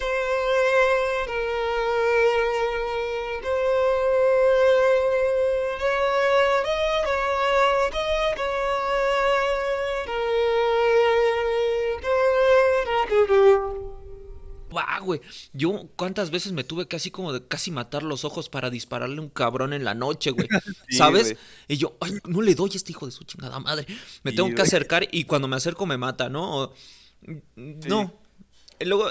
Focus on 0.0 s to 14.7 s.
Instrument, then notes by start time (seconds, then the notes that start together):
violin
0.00 C5
1.26 A#4
3.43 C5
5.79 C#5
6.64 D#5
7.05 C#5
7.92 D#5
8.36 C#5
10.06 A#4
12.02 C5
12.85 A#4
13.09 G#4
13.28 G4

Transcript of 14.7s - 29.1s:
va, güey. Yo cuántas veces me tuve casi como de casi matar los ojos para dispararle a un cabrón en la noche, güey. Sí, ¿Sabes? güey. Y yo, ay, no le doy a este hijo de su chingada madre. Me Sí, tengo que güey. acercar y cuando me acerco me mata, ¿no? O- No. Luego,